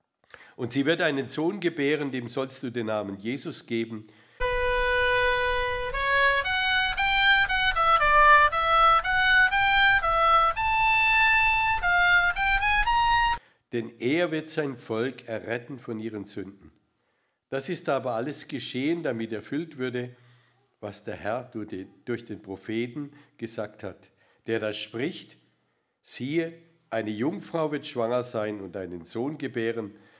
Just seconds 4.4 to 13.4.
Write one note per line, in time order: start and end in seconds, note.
4.40 5.92 B4
5.92 6.44 C#5
6.44 6.95 F#5
6.96 7.48 G5
7.48 7.74 F#5
7.75 7.99 E5
7.99 8.50 D5
8.51 9.02 E5
9.03 9.50 F#5
9.50 10.02 G5
10.02 10.53 E5
10.56 11.82 A5
11.82 12.33 F5
12.35 12.60 G5
12.60 12.85 G#5
12.85 13.37 A#5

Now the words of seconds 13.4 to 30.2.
denn er wird sein Volk erretten von ihren Sünden. Das ist aber alles geschehen, damit erfüllt würde, was der Herr durch den Propheten gesagt hat, der da spricht, siehe, eine Jungfrau wird schwanger sein und einen Sohn gebären,